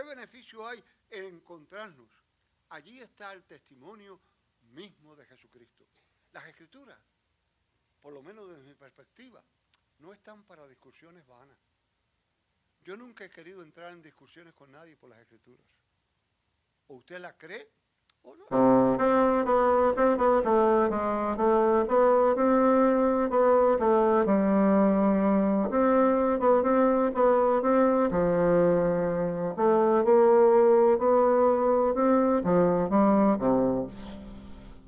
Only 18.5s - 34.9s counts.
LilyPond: \new Staff \with { instrumentName = "bassoon" } { \time 4/4 \tempo 4 = 125 c4 c'4 b4 c'8 b8 | a4 gis4 a4 b4 | c'2 b4 a4 | g2. c'4~ |
c'8 b8 c'4 b4 c'4 | f2. a4 | ais2 b2 | c'4 f4 g4 c4 | }